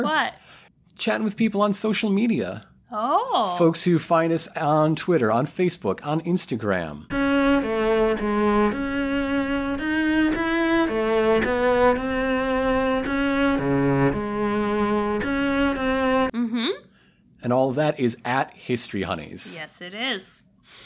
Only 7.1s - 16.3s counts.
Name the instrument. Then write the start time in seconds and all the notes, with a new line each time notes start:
cello
7.10 C#4
7.62 A3
8.20 G#3
8.71 C#4
9.78 D#4
10.35 E4
10.88 A3
11.44 B3
11.96 C4
13.06 C#4
13.58 C#3
14.12 G#3
15.23 C#4
15.76 C4